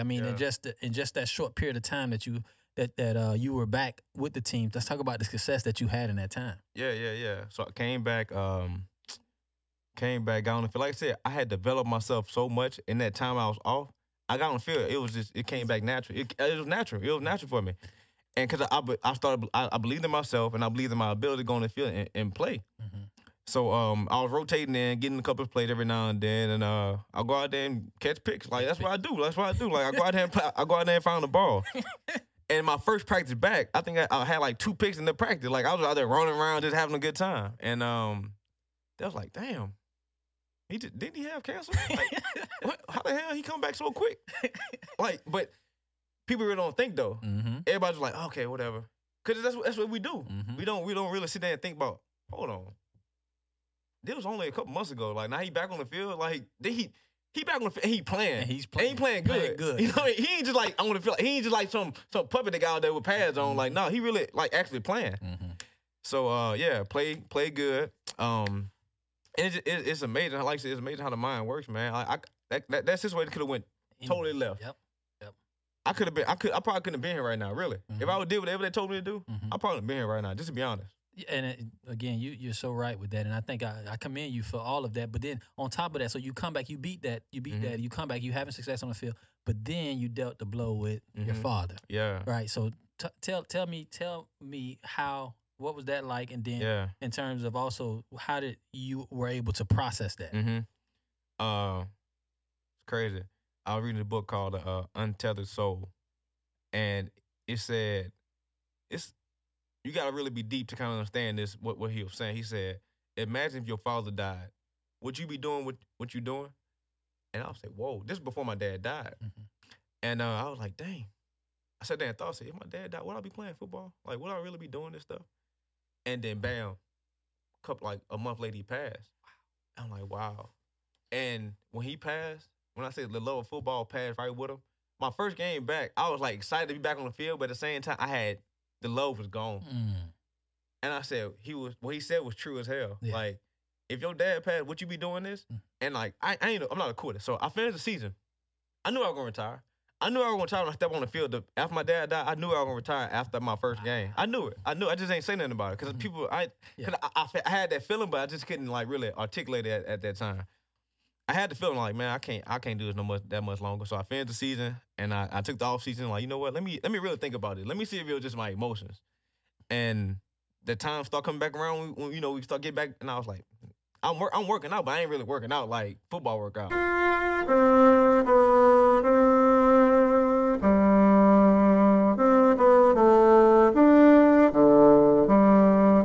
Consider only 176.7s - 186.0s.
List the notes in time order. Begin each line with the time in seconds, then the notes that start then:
176.70 F4
177.46 C4
178.25 B3
179.02 C4
180.61 G3
182.17 C4
182.57 B3
182.94 A3
183.73 D4
184.52 D3
185.27 G3